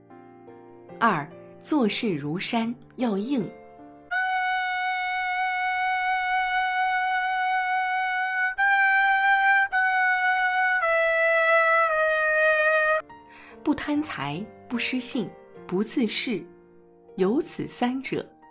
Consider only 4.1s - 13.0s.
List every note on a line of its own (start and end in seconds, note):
4.10 8.54 F#5
8.56 9.68 G5
9.71 10.81 F#5
10.81 11.89 E5
11.89 13.00 D#5